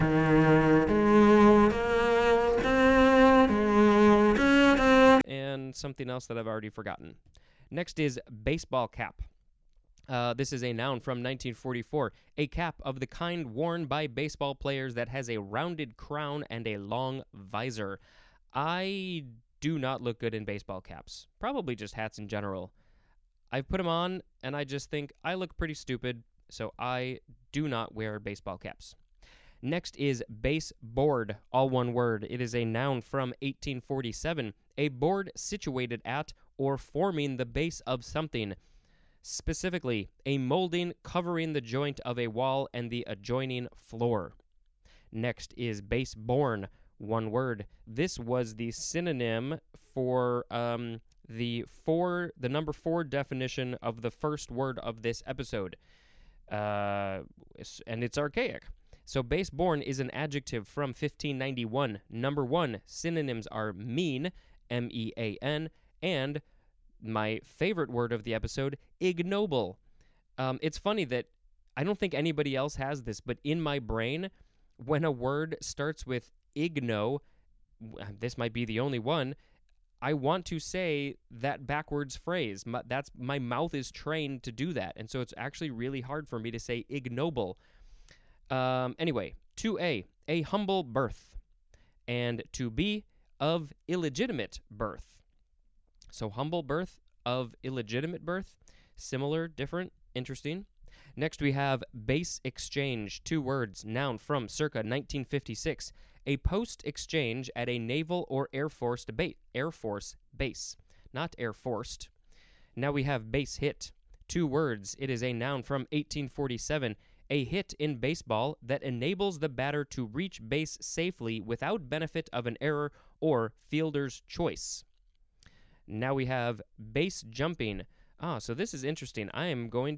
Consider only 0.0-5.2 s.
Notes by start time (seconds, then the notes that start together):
0.00 D#3
0.87 G#3
1.70 A#3
2.64 C4
3.49 G#3
4.37 C#4
4.77 C4